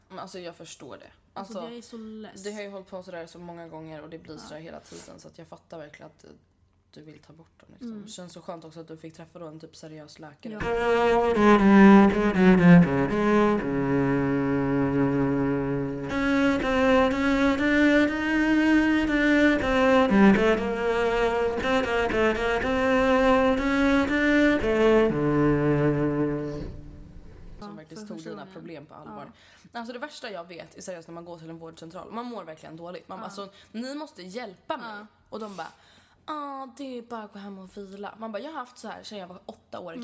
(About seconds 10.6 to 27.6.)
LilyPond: \new Staff \with { instrumentName = "cello" } { \time 4/4 \tempo 4 = 120 ais4. gis8 g4 gis8 fis8 | f8 cis8 gis4 cis2~ | cis2. cis'4 | c'4 cis'4 d'4 dis'4~ |
dis'4 d'4 c'4 g8 a8 | ais2 c'8 ais8 a8 ais8 | c'2 cis'4 d'4 | a4 d2. | }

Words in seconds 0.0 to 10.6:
Men alltså jag förstår det. Alltså, Alltså, jag är så less. det har ju hållit på sådär så många gånger och det blir sådär hela tiden så att jag fattar verkligen att eh, du vill ta bort dem. Liksom. Det känns så skönt också att du fick träffa då en typ seriös läkare Ja,